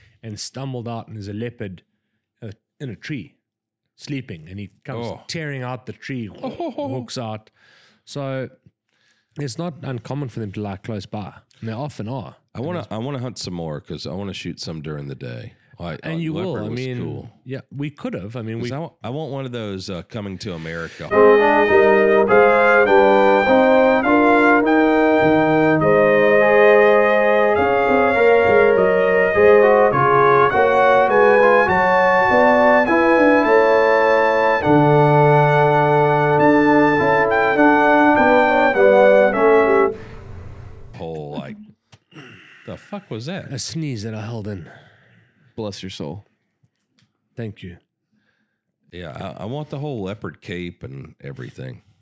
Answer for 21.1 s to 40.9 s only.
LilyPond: <<
  \new Staff \with { instrumentName = "trumpet" } { \time 4/4 \tempo 4 = 102 dis''2 f''4 g''4~ | g''4 f''4 g''2 | dis''2. f''4~ | f''4 dis''2 cis''4 |
fis''4 gis''4 a''2 | gis''4 a''2 fis''4~ | fis''2 a''4. g''8 | fis''4 g''4 fis''4 e''4 | }
  \new Staff \with { instrumentName = "horn" } { \time 4/4 gis'4 ais'4 c''4 b'4 | c''4 ais'2. | c''2. cis''4~ | cis''2 c''4 gis'4 |
cis''4 b'4 cis''4 d''4 | b'4 cis''2 a'4~ | a'1~ | a'4 b'8 cis''8 d''4 a'8 g'8 | }
  \new Staff \with { instrumentName = "trombone" } { \time 4/4 c'8 d'8 dis'4 gis'4 d'4 | dis'4 f'4 dis'2~ | dis'4 gis'2. | ais'2 gis'8 fis'8 f'4 |
fis'4. f'8 fis'2 | e'2. d'4~ | d'2. e'4 | d'2 b4 cis'4 | }
  \new Staff \with { instrumentName = "tuba" } { \time 4/4 gis4 g4 gis4 g4 | c'4 d'4 dis'4 dis4 | gis2. cis'8 c'8 | ais8 gis8 fis4 gis4 cis4 |
ais4 gis4 fis4 b4 | e'8 d'8 a2 d4~ | d2 d'4 cis'4 | d'4 b4 g4 a4 | }
>>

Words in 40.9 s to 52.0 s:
whole like. the fuck was that? a sneeze that I held in. Bless your soul. Thank you. Yeah, I, I want the whole leopard cape and everything.